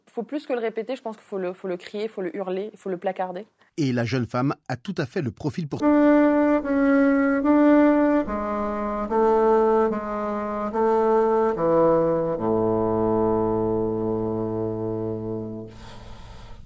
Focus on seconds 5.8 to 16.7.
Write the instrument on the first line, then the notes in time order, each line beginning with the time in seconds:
bassoon
5.80 D4
6.62 C#4
7.42 D4
8.26 G#3
9.09 A3
9.89 G#3
10.72 A3
11.55 E3
12.37 A2